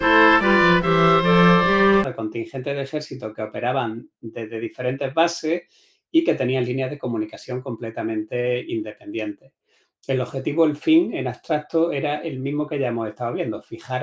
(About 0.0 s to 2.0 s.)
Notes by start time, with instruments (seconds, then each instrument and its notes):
0.00 cello A3, clarinet E4, oboe A4 C5
0.39 cello G3, clarinet F4, oboe B4 D5
0.61 cello F3
0.82 cello E3, clarinet G4, oboe C5 E5
1.22 cello F3, clarinet A4, oboe D5
1.65 cello G3, clarinet G4